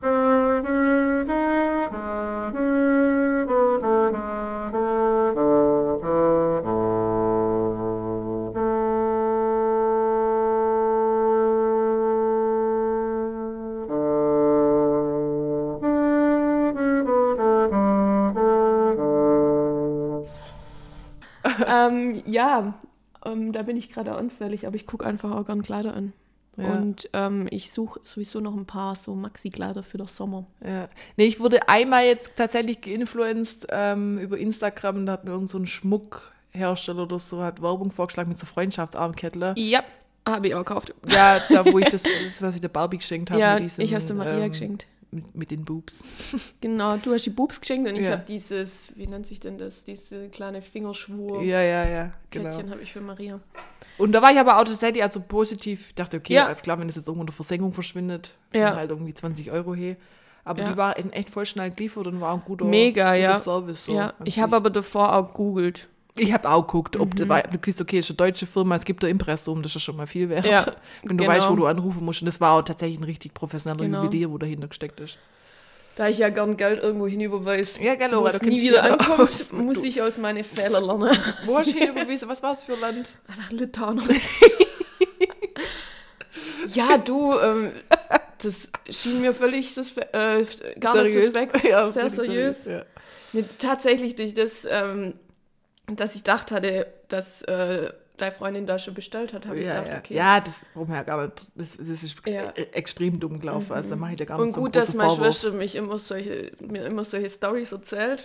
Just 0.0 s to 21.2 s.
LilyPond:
\new Staff \with { instrumentName = "bassoon" } { \time 4/4 \tempo 4 = 95 c'4 cis'4 dis'4 gis4 | cis'4. b8 a8 gis4 a8~ | a8 d4 e4 a,4.~ | a,4. a2~ a8~ |
a1~ | a2 d2~ | d4 d'4. cis'8 b8 a8 | g4 a4 d2 | }